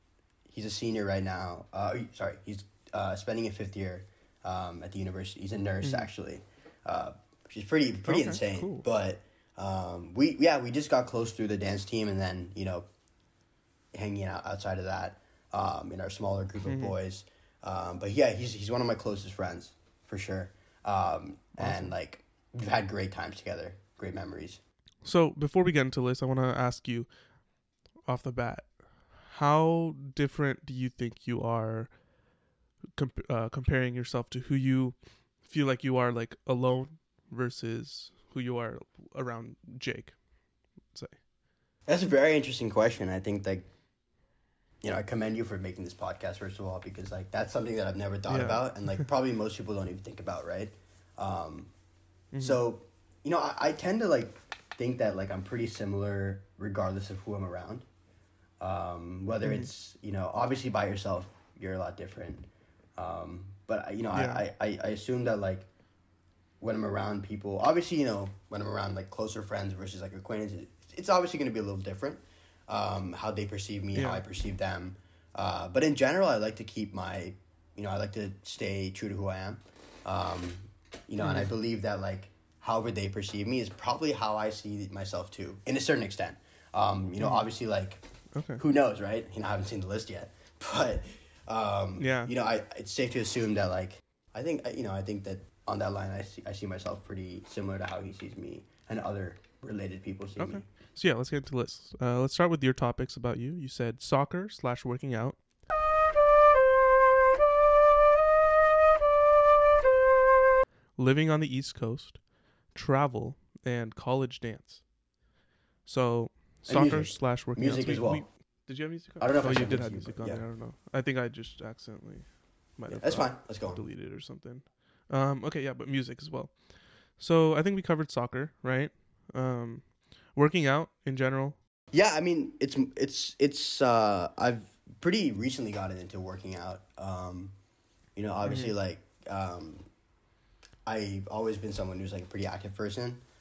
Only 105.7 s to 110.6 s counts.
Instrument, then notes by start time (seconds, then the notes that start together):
flute
105.70 D#5
106.14 D5
106.54 C5
107.38 D5
108.15 D#5
109.00 D5
109.82 C5